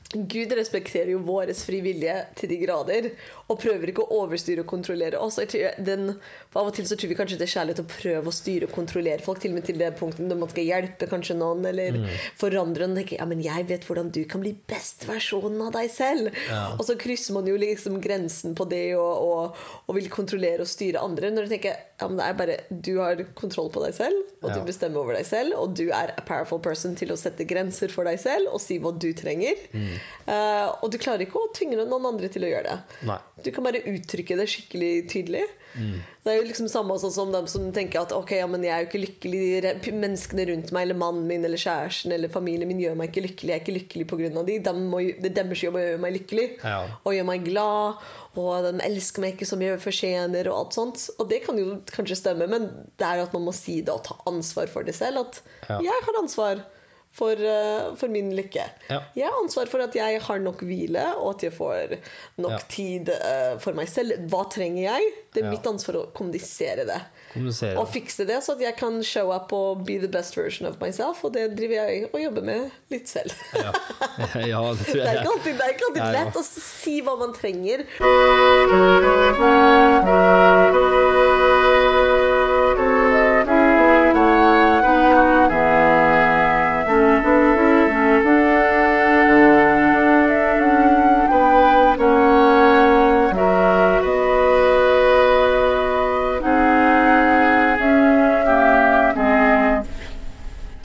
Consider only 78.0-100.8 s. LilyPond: <<
  \new Staff \with { instrumentName = "flute" } { \time 4/4 \tempo 4 = 88 dis''4 cis''4 fis''4 e''4 | dis''2. cis''8 dis''8 | e''4 fis''2 e''4~ | e''2. fis''4~ |
fis''2 e''8 fis''4 g''8~ | g''8 fis''2 e''4 dis''8~ | dis''2. fis''4~ | fis''4 e''2 dis''4 | }
  \new Staff \with { instrumentName = "oboe" } { \time 4/4 b'4 ais'8 b'8 cis''4 ais'4 | b'2. a'4 | gis'4 cis''4 b'8 fis'8 gis'4~ | gis'4 a'2.~ |
a'2.~ a'8 b'8~ | b'8 cis''2 ais'4 b'8~ | b'2. gis'4~ | gis'2 g'4 gis'4 | }
  \new Staff \with { instrumentName = "clarinet" } { \time 4/4 fis'2 cis'4 fis'4~ | fis'1 | e'2 dis'4 b4~ | b4 cis'8 d'8 e'8 cis'8 d'4~ |
d'1~ | d'8 cis'2 fis'4.~ | fis'2. dis'4~ | dis'4 cis'4 ais4 c'4 | }
  \new Staff \with { instrumentName = "bassoon" } { \time 4/4 b4 fis8 gis8 ais4 fis4 | b2. c'4 | cis'8 b8 a4 b4 e4~ | e4 a8 b8 cis'8 a8 d'4~ |
d'8 d4 d'4 cis'4 b8~ | b8 ais2 fis4 b8~ | b2. c'4~ | c'4 cis'2 gis4 | }
>>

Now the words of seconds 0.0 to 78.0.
Gud respekterer jo vår frivillige til de grader, og prøver ikke å overstyre og kontrollere oss. Den, Av og til så tror vi kanskje det er kjærlighet å prøve å styre og kontrollere folk, til og med til det punktet når man skal hjelpe kanskje noen, eller Mm. forandre noen. tenker, Ja, men jeg vet hvordan du kan bli best versjonen av deg selv. Ja. Og så krysser man jo liksom grensen på det og, og, og vil kontrollere og styre andre. Når du tenker ja, men det er bare du har kontroll på deg selv, og du bestemmer over deg selv, og du er a powerful person til å sette grenser for deg selv og si hva du trenger. Mm. Eh, og du klarer ikke å tvinge noen andre til å gjøre det. Nei. Du kan bare uttrykke det skikkelig tydelig. Mm. Det er jo liksom samme som dem som tenker at ok, ja, men jeg er jo ikke lykkelig Menneskene rundt meg, eller mannen min, eller kjæresten eller familien min gjør meg ikke lykkelig. Jeg er ikke lykkelig pga. de. De må, det er deres jobb å gjøre meg lykkelig Ja. og gjøre meg glad. Og de elsker meg ikke som jeg fortjener, og alt sånt. Og det kan jo kanskje stemme, men det er jo at man må si det og ta ansvar for det selv. At Ja. jeg har ansvar for, eh, for min lykke. Ja. Jeg har ansvar for at jeg har nok hvile, og at jeg får nok Ja. tid eh, for meg selv. Hva trenger jeg? Det er Ja. mitt ansvar å kommunisere det. Kommunisere. Og fikse det, så at jeg kan show up og be the best version of myself. Og det driver jeg og jobber med litt selv. Det Det er ikke alltid, er ikke alltid lett å si hva man trenger,